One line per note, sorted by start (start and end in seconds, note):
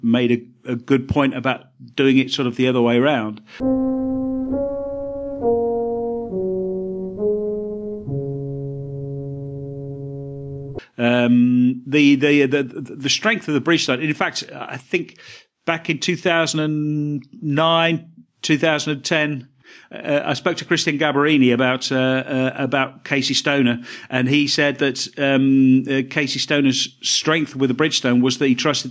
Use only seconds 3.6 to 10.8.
3.60 4.50 C4
4.50 5.40 C#4
5.41 6.29 A#3
6.29 7.17 F#3
7.17 8.06 G#3
8.06 10.75 C#3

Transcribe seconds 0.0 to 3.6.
made a, a, good point about doing it sort of the other way around.